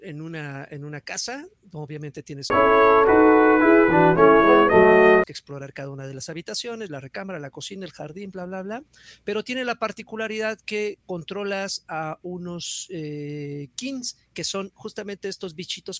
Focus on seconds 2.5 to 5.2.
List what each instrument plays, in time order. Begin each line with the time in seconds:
2.50 tuba C#4, trombone E4, horn A4, trumpet C#5
3.05 tuba D#4, trombone F#4, trumpet B4
3.60 trombone E4, tuba E4, horn G#4
3.87 tuba E3, trombone D4, horn F#4
4.16 tuba A3, trombone C#4, horn E4, trumpet C#5
4.42 tuba G#3, trombone B3
4.69 tuba F#3, trombone A3, horn F#4, trumpet D#5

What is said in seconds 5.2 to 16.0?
que explorar cada una de las habitaciones, la recámara, la cocina, el jardín, bla, bla, bla. Pero tiene la particularidad que controlas a unos eh, kings, que son justamente estos bichitos